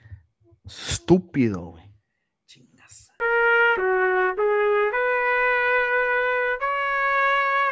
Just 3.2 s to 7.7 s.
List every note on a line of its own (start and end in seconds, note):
3.20 3.77 A#4
3.77 4.34 F#4
4.37 4.92 G#4
4.92 6.60 B4
6.60 7.72 C#5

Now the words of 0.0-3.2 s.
estúpido, güey. Chingas.